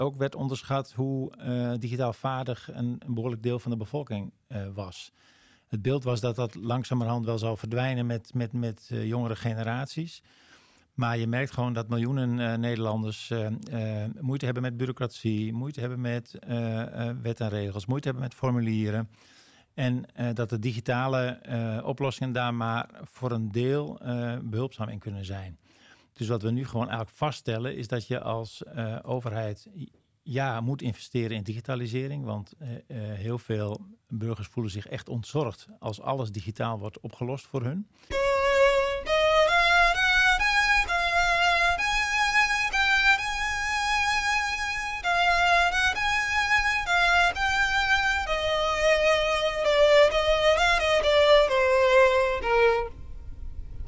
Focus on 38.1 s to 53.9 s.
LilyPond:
\new Staff \with { instrumentName = "violin" } { \time 4/4 \tempo 4 = 130 cis''2 dis''4 f''4 | fis''4 gis''4 f''2 | gis''2 g''4 gis''4~ | gis''2. f''4~ |
f''8 fis''8 gis''2 f''4 | g''2 dis''2~ | dis''4 d''4 dis''4 f''8 dis''8 | d''4 c''2 ais'4 | }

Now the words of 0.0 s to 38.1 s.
ook werd onderschat hoe uh, digitaal vaardig een, een, behoorlijk deel van de bevolking was. Het beeld was dat dat langzamerhand wel zou verdwijnen met, met, met jongere generaties. Maar je merkt gewoon dat miljoenen uh, Nederlanders uh, uh, moeite hebben met bureaucratie, moeite hebben met wet en regels, moeite hebben met formulieren. En dat de digitale oplossingen daar maar voor een deel behulpzaam in kunnen zijn. Dus wat we nu gewoon eigenlijk vaststellen is dat je als overheid ja moet investeren in digitalisering. Want heel veel burgers voelen zich echt ontzorgd als alles digitaal wordt opgelost voor hun.